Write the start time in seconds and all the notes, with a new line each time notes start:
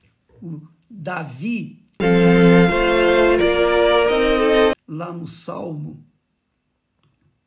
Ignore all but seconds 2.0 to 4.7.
2.00 F3 C4 A4 F5
2.68 A3 F4 C5
3.36 A#3 A#4 D5
4.07 C4 D#4 D#5
4.38 A4